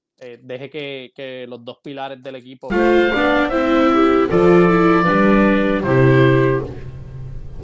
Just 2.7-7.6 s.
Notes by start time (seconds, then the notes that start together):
2.70 A3 F4 C5 F5
3.13 B3 D4 D5
3.49 C4 E4 C5 E5
3.93 G4
4.28 F3 F4 A4 D5
4.68 E4
5.03 G3 D4 B4
5.82 C3 E4 G4 C5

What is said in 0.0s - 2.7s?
eh, deje que, los dos pilares del equipo,